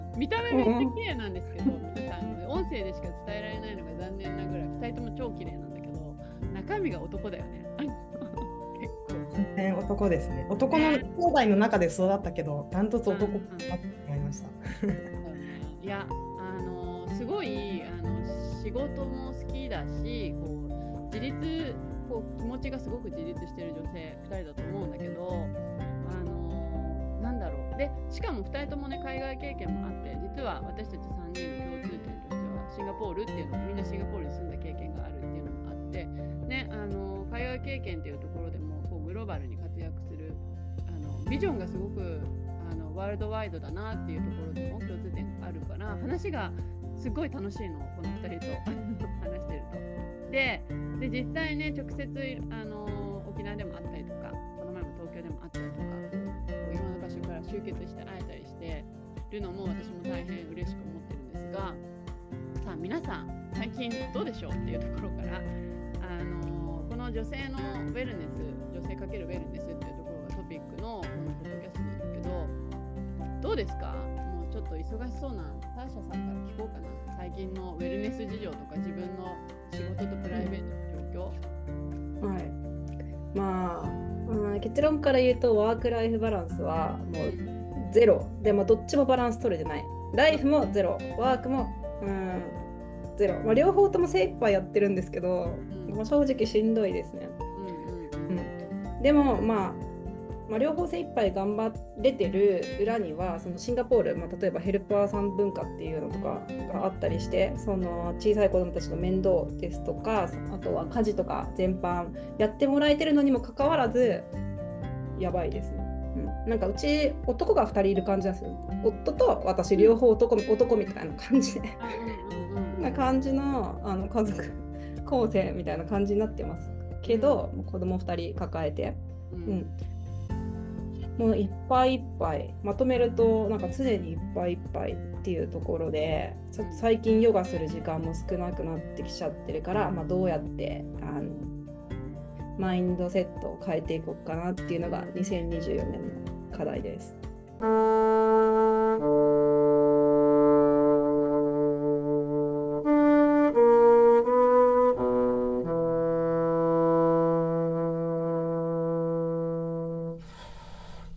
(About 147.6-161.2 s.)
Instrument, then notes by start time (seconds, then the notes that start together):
bassoon
147.60 A3
148.98 D3
152.83 D4
153.53 A#3
154.23 B3
154.95 B2
155.63 E3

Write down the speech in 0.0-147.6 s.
見た目めっちゃ綺麗なんですけど、皆さん音声でしか伝えられないのが残念なぐらい2人とも超綺麗なんだけど 中身が男だよね全然男ですね。男の兄弟の中で育ったけど、ダントツ男だと思いました。いや、あのすごいあの仕事も好きだし、こう自立 こう気持ちがすごく自立してる女性2人だと思うんだけど、あのなんだろう。で、しかも2人ともね海外経験もあって、実は私たち3人の共通点としてはシンガポールっていうのみんなシンガポールに住んだ経験があるっていうのもあって、ね、あの海外経験っていうところ ローバルに活躍するあのビジョンがすごくあのワールドワイドだなっていうところでも共通点があるから話が すごい楽しいのこの2人 と 話してると。でで実際ね直接あの沖縄でもあったりとかこの前も東京でもあったりとかいろんな場所から集結して会えたりしてるのも私も大変嬉しく思ってるんですがさあ皆さん最近どうでしょうっていうところからあのこの女性のウェルネス女性かけるウェルネスっていうところがトピックのこのポッドキャストなんだけどどうですか？もうちょっと忙しそうなターシャさんから聞こうかな。最近のウェルネス事情とか自分の仕事とプライベートの状況。はい。まあ、うん、結論から言うとワークライフバランスはもうゼロ。でもどっちもバランス取れてない。ライフもゼロ。ワークもうんゼロ、まあ、両方とも精一杯やってるんですけど、うん、正直しんどいですね。でも、まあ、まあ、両方精一杯頑張れてる裏にはそのシンガポール、まあ、例えばヘルパーさん文化っていうのとかがあったりしてその小さい子どもたちの面倒ですとかあとは家事とか全般やってもらえてるのにもかかわらずやばいですね。うん、なんかうち男が2人いる感じなんですよ。夫と私両方男男みたいな感じでな感じのあの家族構成みたいな感じになってます。けど、うん、子供2人抱えて、うん、うん、もういっぱいいっぱい。まとめるとなんか常にいっぱいいっぱいっていうところで最近ヨガする時間も少なくなってきちゃってるから、まあ、どうやってあの マインドセットを変えていこうかなっていうのが2024年の課題です。